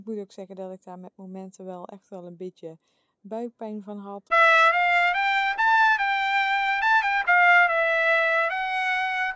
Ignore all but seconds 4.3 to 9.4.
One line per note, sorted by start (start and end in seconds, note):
4.31 4.72 E5
4.72 5.14 F5
5.14 5.56 G5
5.57 5.98 A5
5.98 6.81 G5
6.81 7.02 A5
7.02 7.23 G5
7.26 7.68 F5
7.68 8.49 E5
8.49 9.34 F#5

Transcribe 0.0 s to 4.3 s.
moet ook zeggen dat ik daar met momenten wel echt wel een beetje buikpijn van had.